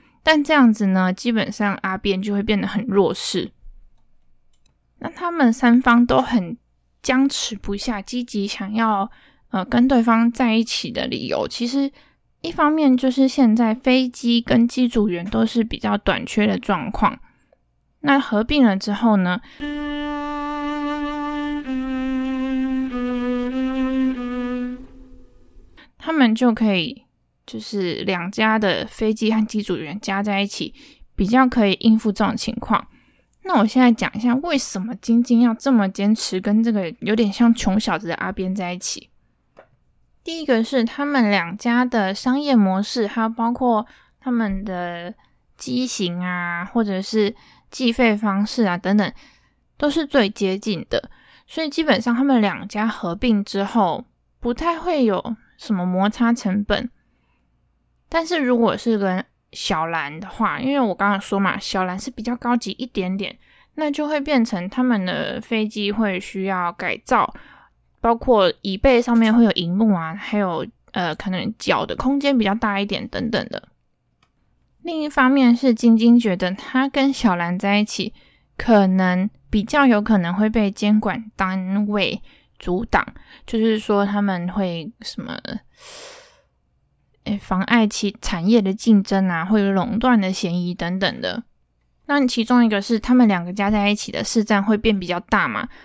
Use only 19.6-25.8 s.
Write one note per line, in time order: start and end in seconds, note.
19.60 21.63 D4
21.64 22.89 C4
22.90 23.51 B3
23.51 24.13 C4
24.15 24.77 B3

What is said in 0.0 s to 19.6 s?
但这样子呢，基本上阿边就会变得很弱势。那他们三方都很僵持不下，积极想要呃跟对方在一起的理由，其实一方面就是现在飞机跟机组员都是比较短缺的状况。那合并了之后呢，